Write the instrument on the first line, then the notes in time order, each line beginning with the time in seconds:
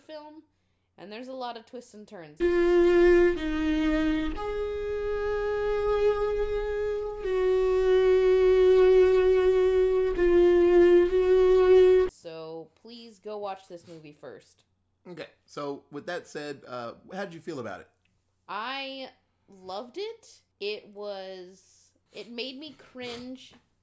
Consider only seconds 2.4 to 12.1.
viola
2.40 F4
3.36 D#4
4.36 G#4
7.23 F#4
10.16 F4
11.10 F#4